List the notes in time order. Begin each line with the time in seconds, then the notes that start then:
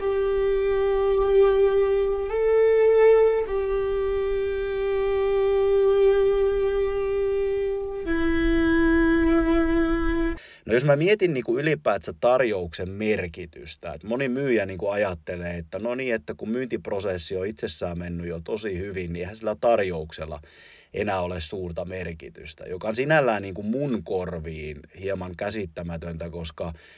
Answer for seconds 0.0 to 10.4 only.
0.00 G4
2.29 A4
3.47 G4
8.05 E4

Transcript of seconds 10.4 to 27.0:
No jos mä mietin niin kuin ylipäätänsä tarjouksen merkitystä, että moni myyjä niin kuin ajattelee, että no niin, että kun myyntiprosessi on itsessään mennyt jo tosi hyvin, niin eihän sillä tarjouksella enää ole suurta merkitystä, joka on sinällään niin kuin mun korviin hieman käsittämätöntä, koska